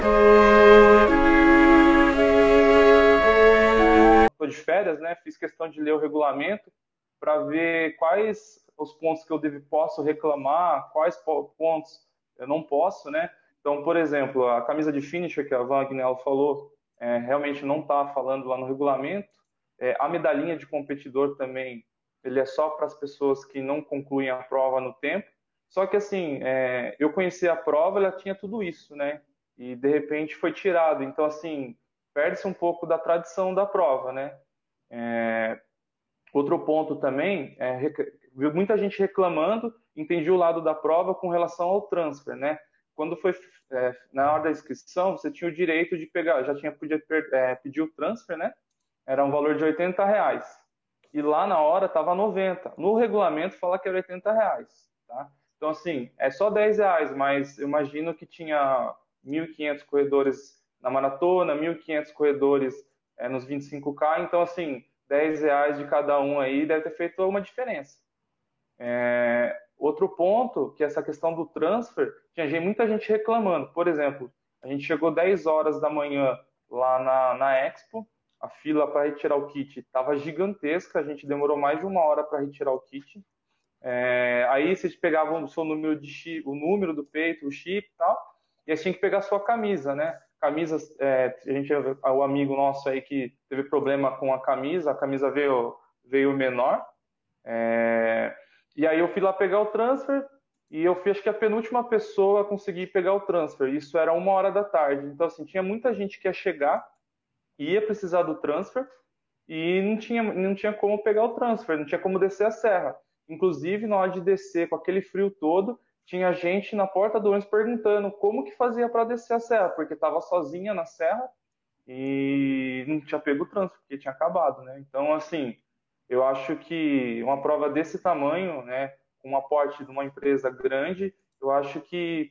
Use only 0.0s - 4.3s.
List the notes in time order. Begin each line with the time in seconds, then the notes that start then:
0.00 G#3 G#4 C5 D#5
1.05 C#4 E4 G#4 C#5
2.14 G#4 C#5 E5
3.22 A3 A4
3.76 E4 F#5
4.03 G5